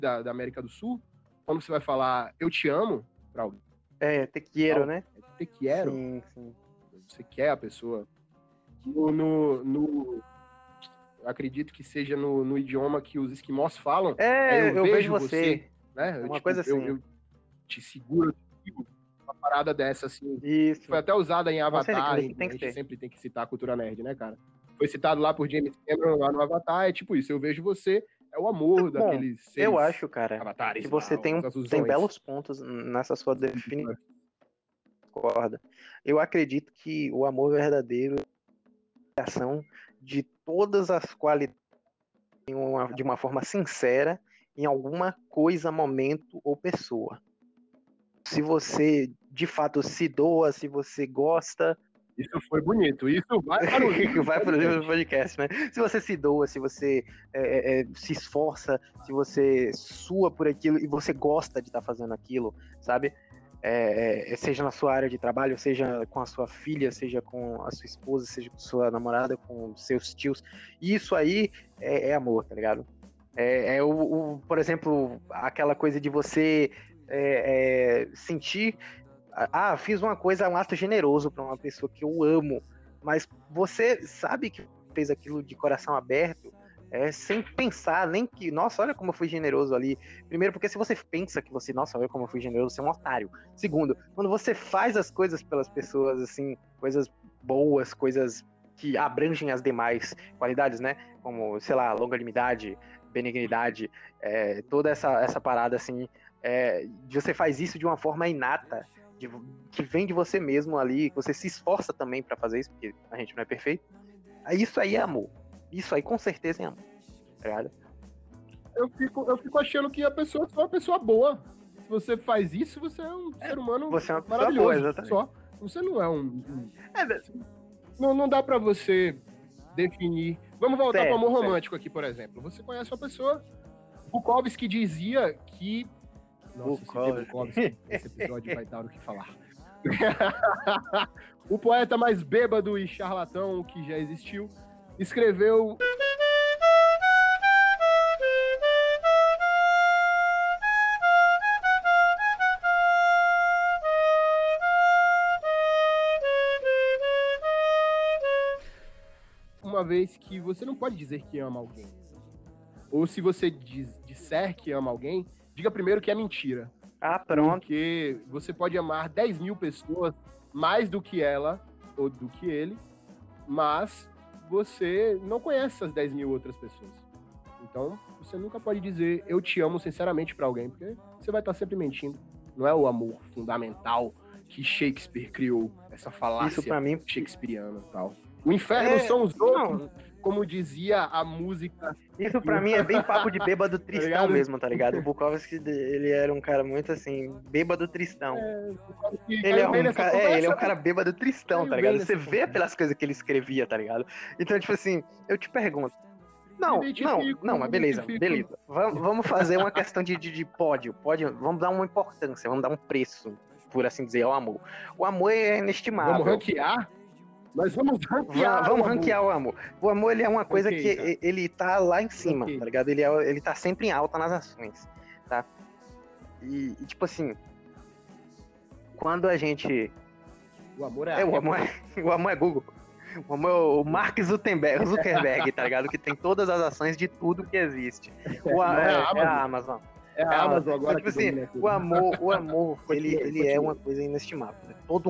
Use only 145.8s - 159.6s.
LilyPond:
\new Staff \with { instrumentName = "clarinet" } { \time 4/4 \tempo 4 = 150 b'8 cis''8 d''4 e''4 fis''4 | g''4 e''4 c''4 d''4 | e''4 f''2. | gis''4 f''4 gis''8 fis''8 f''4 |
gis''8 fis''8 f''2. | dis''2 f''2 | dis''2 cis''4 c''4 | cis''4 dis''2 cis''4 | }